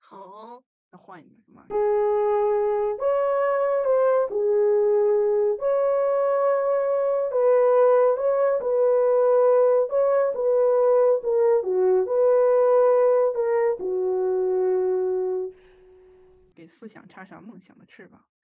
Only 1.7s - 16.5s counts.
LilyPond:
\new Staff \with { instrumentName = "horn" } { \time 4/4 \tempo 4 = 139 gis'2. cis''4~ | cis''4 c''4 gis'2~ | gis'4 cis''2.~ | cis''4 b'2 cis''4 |
b'2. cis''4 | b'2 ais'4 fis'4 | b'2. ais'4 | fis'1 | }